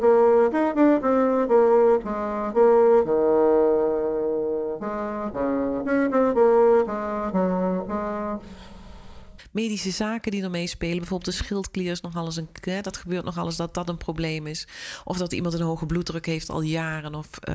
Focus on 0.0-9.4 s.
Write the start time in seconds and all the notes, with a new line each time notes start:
0.00 A#3
0.51 D#4
0.74 D4
1.01 C4
1.48 A#3
2.04 G#3
2.53 A#3
3.04 D#3
4.80 G#3
5.33 C#3
5.84 C#4
6.10 C4
6.34 A#3
6.86 G#3
7.32 F#3
7.87 G#3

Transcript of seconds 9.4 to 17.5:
Medische zaken die ermee spelen. Bijvoorbeeld de schildklier is nogal eens een... hè, dat gebeurt nogal eens dat dat een probleem is. Of dat iemand een hoge bloeddruk heeft al jaren. Of